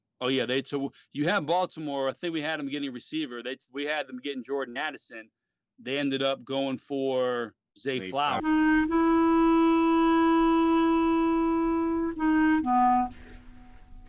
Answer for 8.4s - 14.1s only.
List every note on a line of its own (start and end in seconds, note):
8.40 8.87 D#4
8.87 12.13 E4
12.15 12.61 D#4
12.61 13.08 B3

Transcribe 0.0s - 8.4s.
Oh yeah, they took you have Baltimore. I think we had them getting receiver. They we had them getting Jordan Addison. They ended up going for Zay, Zay Flowers.